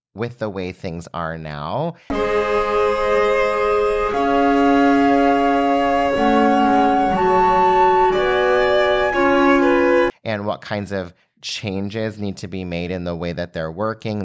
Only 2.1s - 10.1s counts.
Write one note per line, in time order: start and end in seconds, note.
2.10 4.11 G#3
2.10 6.14 G#4
2.10 4.13 C5
2.10 4.10 D#5
4.12 6.12 C#4
4.12 8.11 C#5
4.12 6.12 F5
6.14 6.64 A3
6.14 7.13 C#4
6.14 7.15 F#5
6.64 7.11 G#3
7.11 8.11 F#3
7.11 9.12 F#4
7.11 8.11 A5
8.11 9.11 D5
8.11 10.10 G#5
8.17 9.13 B3
9.12 10.10 C#4
9.12 10.10 F4
9.12 9.61 C#5
9.61 10.10 B4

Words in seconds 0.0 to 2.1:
with the way things are now?